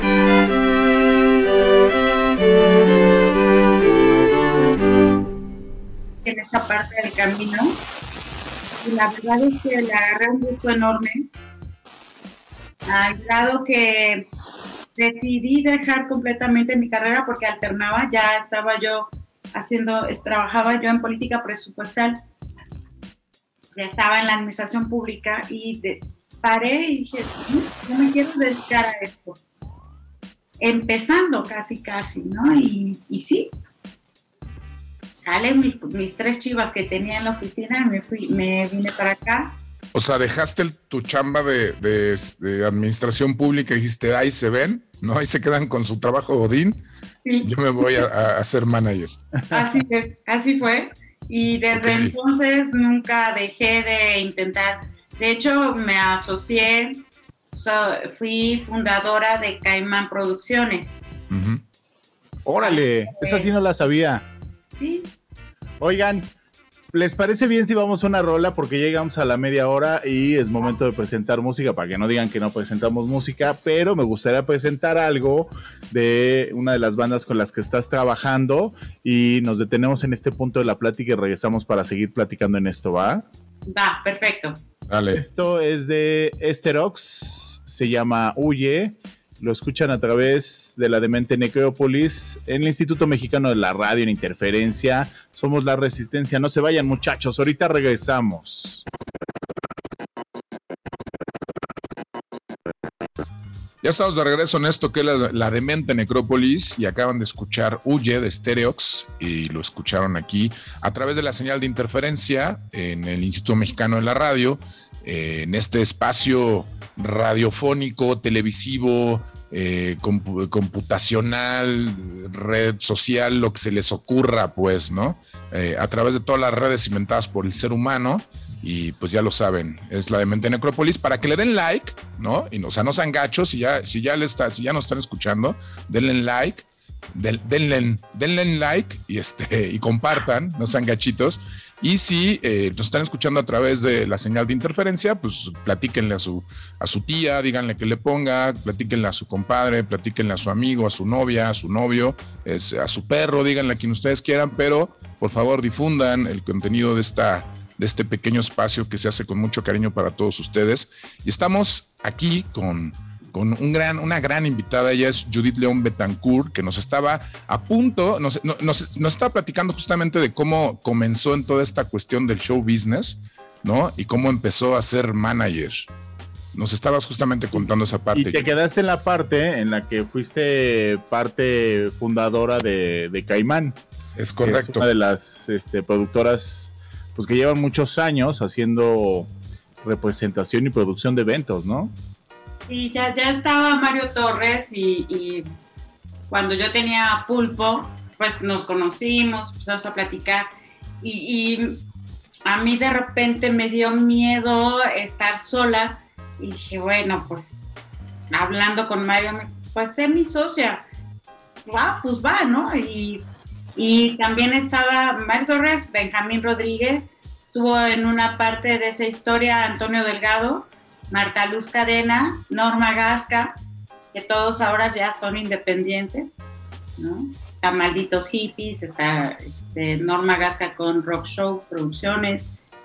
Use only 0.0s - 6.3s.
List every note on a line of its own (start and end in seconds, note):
0.00 0.49 G3
0.00 0.48 D4
0.00 0.46 B4
0.00 0.25 G5
0.26 0.48 F5
0.46 1.43 C4
0.46 2.36 G4
0.46 1.43 E5
1.43 1.90 G3
1.43 1.91 B3
1.43 1.88 D5
1.88 2.38 C4
1.88 2.37 C4
1.88 2.36 E5
2.36 3.32 F#3
2.36 2.86 A3
2.36 3.32 A4
2.36 2.84 D5
2.86 3.81 D4
2.86 3.33 C5
3.32 3.80 G3
3.32 4.28 G4
3.32 3.80 B4
3.82 4.29 C3
3.82 4.30 E4
3.82 4.77 A4
4.29 4.76 D3
4.29 4.54 D4
4.29 4.77 F#4
4.54 4.78 C4
4.76 5.23 G2
4.76 5.26 B3
4.76 5.26 D4
4.76 5.26 G4